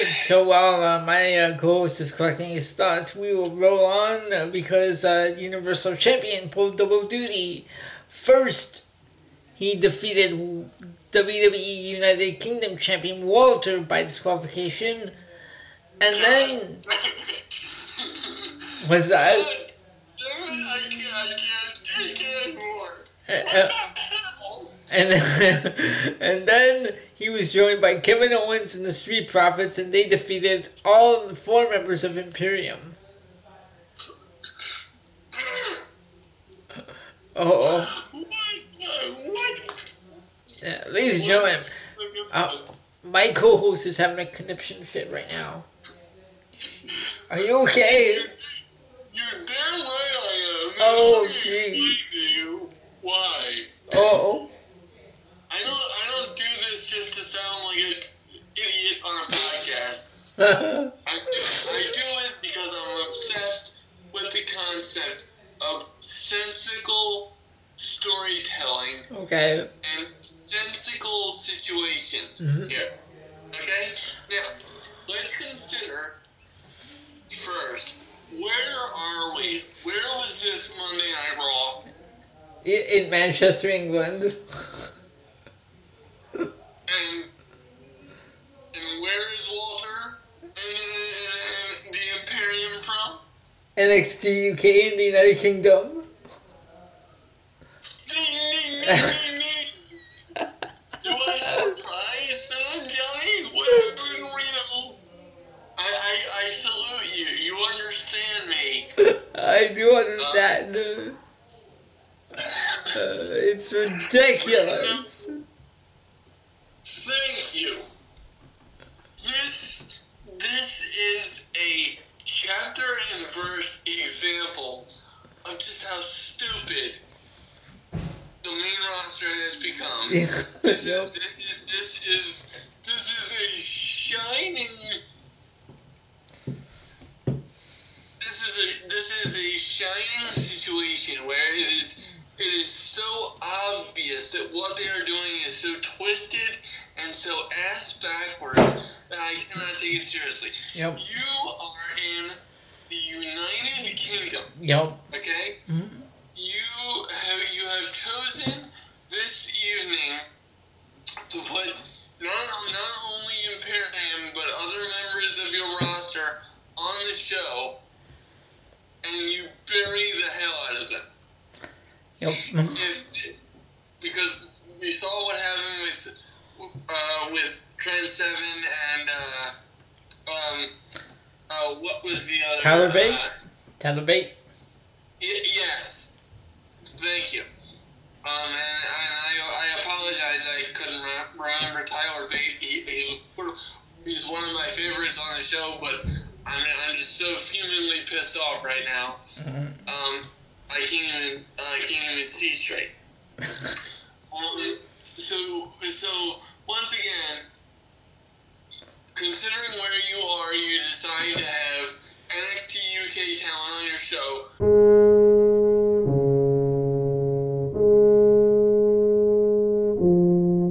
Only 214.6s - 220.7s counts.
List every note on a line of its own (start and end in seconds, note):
214.60 216.05 G#3
216.05 217.72 C#3
217.73 219.96 G#3
219.99 220.70 F3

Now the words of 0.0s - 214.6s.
So while uh, my uh, co-host is collecting his thoughts, we will roll on uh, because uh, Universal Champion pulled double duty. First, he defeated WWE United Kingdom Champion Walter by disqualification, and then was? Damn it, I can't, I can't take it anymore. Uh, And then, and then he was joined by Kevin Owens and the Street Profits, and they defeated all the four members of Imperium. Oh, What? What? yeah. ladies and gentlemen, uh, my co-host is having a conniption fit right now. Are you okay? You're damn right I am. Oh, Let me gee. explain to you why. Oh, I don't. I don't do this just to sound like an idiot on a podcast. I do, I do it because I'm obsessed with the concept of sensical storytelling okay. and sensical situations Mhm. here. Okay? Now, let's consider first where are we? Where was this Monday Night Raw? In, in Manchester, England. And and where is Walter and, and, the Imperium from? NXT UK in the United Kingdom. Ding, ding, ding, ding, ding. Do I have a prize for Johnny? Whatever in Reno. I, I, I salute you. You understand me. I do understand. Uh, it's ridiculous. Thank you. This this is a chapter and verse example of just how stupid the main roster has become. This, is, this is this is this is a shining. This is a this is a shining situation where it is it is so obvious that what they are doing is so twisted and so ass backwards that I cannot take it seriously. Yep. You are in the United Kingdom, Yep. okay? Mhm. You have you have chosen this evening to put not not only Imperium but other members of your roster on the show, and you bury the hell out of them. Yep. If because we saw what happened with uh, with Trent Seven and uh, um uh, what was the other Tyler Bate? Uh, Tyler Bate. Y- yes. Thank you. Um, and, and I, I apologize. I couldn't re- remember Tyler Bate. He, he's, he's one of my favorites on the show, but I'm, I'm just so humanly pissed off right now. Mhm. Um, I can't even I can't even see straight. Um, so so once again, considering where you are, you decide to have NXT UK talent on your show,